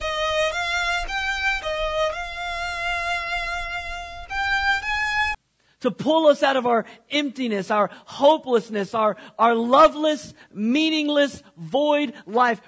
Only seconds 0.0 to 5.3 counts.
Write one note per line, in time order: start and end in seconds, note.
0.00 0.52 D#5
0.52 1.05 F5
1.08 1.61 G5
1.62 2.12 D#5
2.12 4.26 F5
4.29 4.82 G5
4.82 5.35 G#5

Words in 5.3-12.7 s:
To pull us out of our emptiness, our hopelessness, our, our loveless, meaningless, void life.